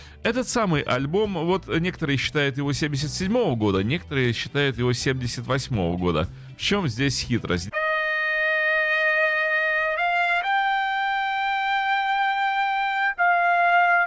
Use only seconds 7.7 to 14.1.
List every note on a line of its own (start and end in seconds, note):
7.72 9.96 D#5
9.96 10.42 F5
10.43 13.15 G5
13.18 14.06 F5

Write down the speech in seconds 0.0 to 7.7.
Этот самый альбом, вот некоторые считают его 77 -го года, некоторые считают его 78 -го года. В чем здесь хитрость?